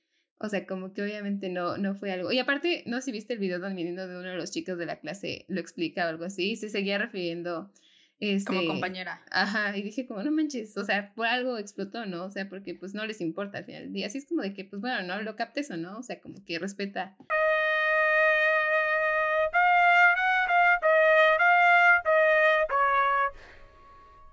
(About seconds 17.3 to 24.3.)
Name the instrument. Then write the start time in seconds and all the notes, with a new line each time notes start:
trumpet
17.30 D#5
19.52 F5
20.15 F#5
20.48 F5
20.82 D#5
21.38 F5
22.05 D#5
22.69 C#5